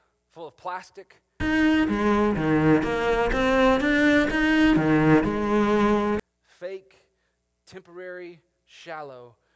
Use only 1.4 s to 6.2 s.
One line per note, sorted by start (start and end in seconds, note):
1.40 1.87 D#4
1.88 2.36 G#3
2.36 2.82 D#3
2.82 3.30 A#3
3.32 3.80 C4
3.80 4.28 D4
4.30 4.76 D#4
4.76 5.23 D#3
5.23 6.19 G#3